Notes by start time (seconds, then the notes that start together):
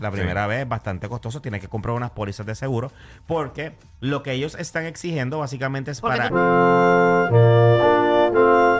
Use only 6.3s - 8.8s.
6.30 F3 C4 A4 F5
7.29 A#2 A#3 F4 D5
7.80 A#3 D4
8.31 A3 C4 F5